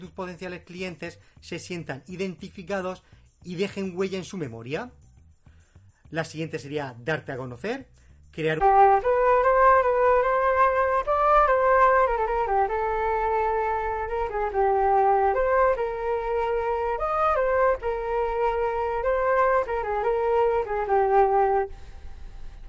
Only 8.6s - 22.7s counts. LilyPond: \new Staff \with { instrumentName = "flute" } { \time 4/4 \tempo 4 = 147 g'4 b'4 c''4 b'4 | c''2 d''4 c''4~ | c''8 ais'16 a'16 ais'8 g'8 a'2~ | a'4. ais'8 gis'8 g'4.~ |
g'8 c''4 ais'2~ ais'8~ | ais'8 dis''4 c''4 ais'4.~ | ais'4. c''4. ais'8 gis'8 | ais'4. gis'8 g'2 | }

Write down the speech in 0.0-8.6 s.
tus potenciales clientes se sientan identificados y dejen huella en su memoria. La siguiente sería darte a conocer, crear